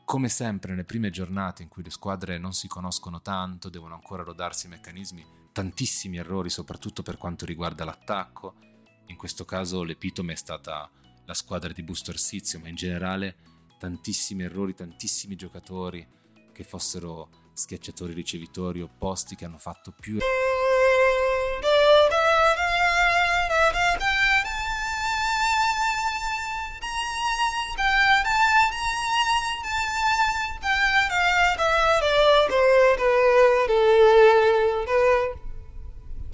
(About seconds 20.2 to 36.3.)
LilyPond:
\new Staff \with { instrumentName = "violin" } { \time 4/4 \tempo 4 = 127 c''2. d''4 | e''4 f''2 e''8 f''8 | g''4 a''2.~ | a''2 ais''2 |
g''4 a''4 ais''2 | a''2 g''4 f''4 | e''4 d''4 c''4 b'4~ | b'8 a'2~ a'8 b'4 | }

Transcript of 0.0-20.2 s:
come sempre, nelle prime giornate in cui le squadre non si conoscono tanto, devono ancora rodarsi i meccanismi, tantissimi errori, soprattutto per quanto riguarda l'attacco. In questo caso l'epitome è stata la squadra di Busto Arsizio, ma in generale tantissimi errori, tantissimi giocatori che fossero schiacciatori ricevitori opposti che hanno fatto più